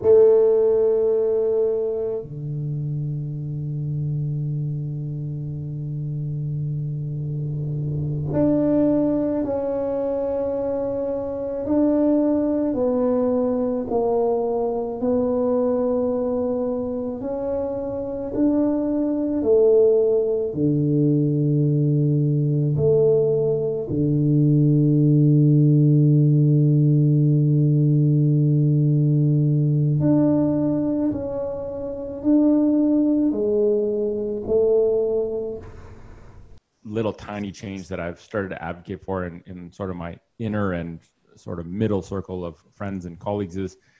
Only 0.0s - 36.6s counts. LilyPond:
\new Staff \with { instrumentName = "tuba" } { \time 4/4 \tempo 4 = 54 a2 d2~ | d2.~ d8 d'8~ | d'8 cis'2 d'4 b8~ | b8 ais4 b2 cis'8~ |
cis'8 d'4 a4 d4.~ | d8 a4 d2~ d8~ | d2. d'4 | cis'4 d'4 gis4 a4 | }